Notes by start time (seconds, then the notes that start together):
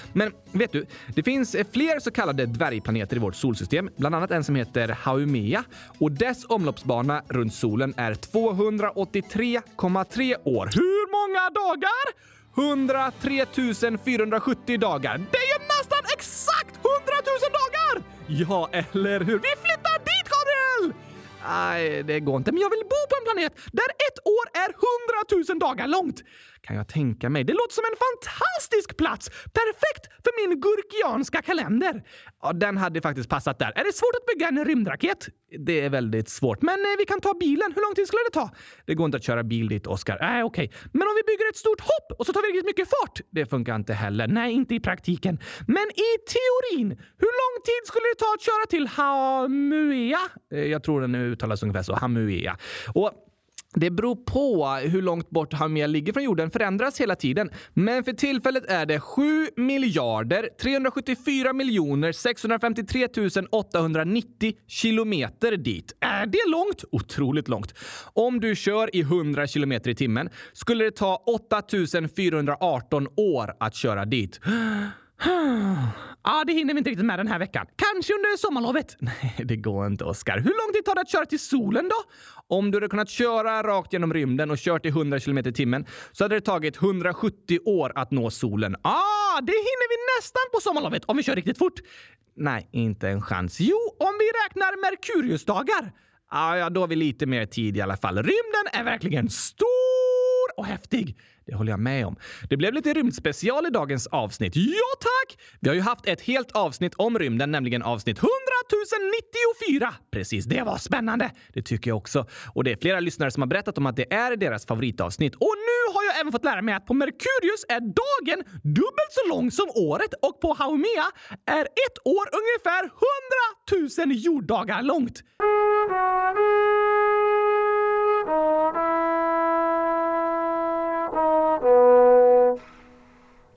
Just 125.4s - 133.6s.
125.40 G#4
125.88 F#4
126.35 G#4
128.26 D#4
128.74 E4
131.14 D#4
131.61 B3